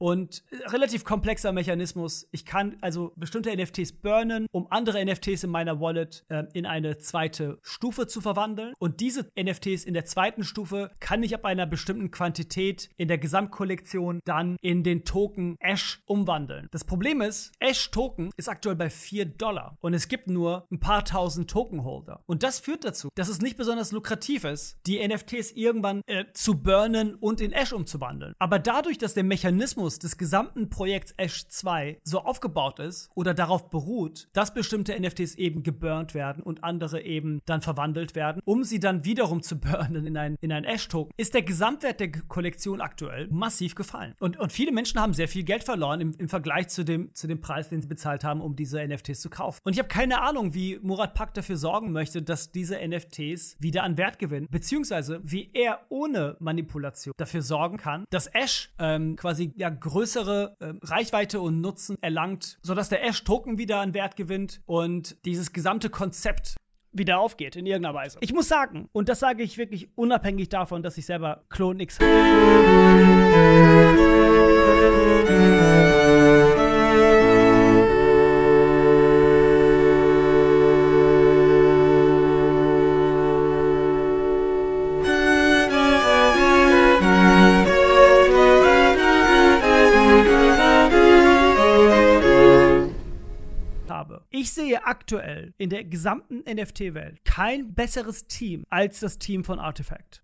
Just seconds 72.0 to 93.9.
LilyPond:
<<
  \new Staff \with { instrumentName = "violin" } { \time 4/4 \tempo 4 = 92 a'2 b'4 cis''4~ | cis''4 fis''2 e''4~ | e''4 d''2.~ | d''1~ |
d''1 | fis''4 gis''2 fis''4 | cis''4 dis''8 f''8 fis''4 gis''4 | fis''4 f''4 dis''4 cis''4 | }
  \new Staff \with { instrumentName = "violin" } { \time 4/4 e'4 fis'8 a'4 gis'8 a'4~ | a'1~ | a'1~ | a'1~ |
a'1~ | a'4 d''4 cis''8 b'8 ais'4 | cis''4 b'4 ais'4 gis'4~ | gis'8 ais'8 gis'8 cis''4 c''8 gis'4 | }
  \new Staff \with { instrumentName = "viola" } { \time 4/4 cis'2 e'2~ | e'4 d'2. | cis'4 fis'2.~ | fis'1~ |
fis'1~ | fis'2 f'4 cis'4 | fis'2~ fis'8 f'8 dis'8 c'8 | cis'8 dis'8 f'8. fis'16 gis'8 dis'8 f'4 | }
  \new Staff \with { instrumentName = "cello" } { \time 4/4 a8 gis8 fis4 e4 a4 | gis16 a16 gis8 fis8 e8 d4 a4 | a,4 d2.~ | d1~ |
d1 | d'4 cis'8 b8 cis'4 fis4 | ais4 b8 cis'8 dis'8 cis'8 c'8 gis8 | ais8 c'8 cis'4 gis4 cis4 | }
>>